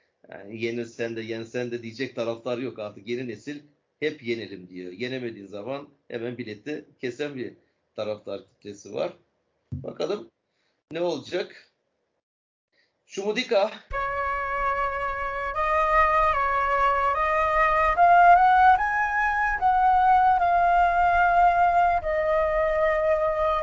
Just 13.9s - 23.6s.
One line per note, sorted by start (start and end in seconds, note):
13.92 15.54 C#5
15.54 16.33 D#5
16.33 17.14 C#5
17.14 17.95 D#5
17.95 18.35 F5
18.35 18.76 F#5
18.77 19.58 G#5
19.59 20.39 F#5
20.39 22.01 F5
22.01 23.62 D#5